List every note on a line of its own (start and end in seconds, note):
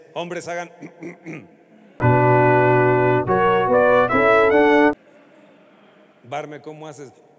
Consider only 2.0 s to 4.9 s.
2.00 3.27 B2
2.00 3.26 D4
2.00 3.27 F#4
2.00 3.26 B4
3.26 3.67 F#3
3.26 4.10 F#4
3.26 3.67 A#4
3.26 3.70 C#5
3.67 4.09 B3
3.67 4.09 B4
3.67 4.08 D5
4.08 4.51 C#4
4.08 4.52 E4
4.08 4.93 A4
4.08 4.50 E5
4.50 4.92 D4
4.50 4.93 D4
4.50 4.92 F#5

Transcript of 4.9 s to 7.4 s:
Barme, ¿cómo haces?